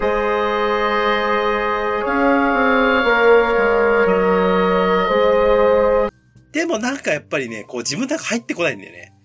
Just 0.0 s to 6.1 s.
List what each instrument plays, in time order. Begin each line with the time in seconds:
0.00 bassoon G#3, trombone G#4, horn C5, oboe D#5
2.01 bassoon C#4, horn C#5, oboe F5
2.53 bassoon C4
3.03 bassoon A#3, trombone A#4
3.57 bassoon G#3
4.05 bassoon F#3, oboe D#5
5.07 bassoon G#3, trombone G#4, horn C5